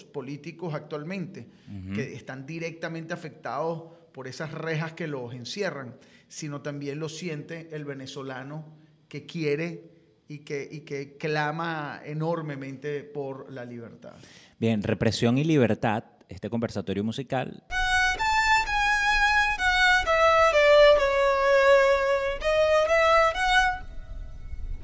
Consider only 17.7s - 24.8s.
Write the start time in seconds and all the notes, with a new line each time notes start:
17.70 F#5
18.18 A5
18.66 G#5
19.57 F#5
20.05 E5
20.52 D5
20.98 C#5
22.41 D#5
22.88 E5
23.34 F#5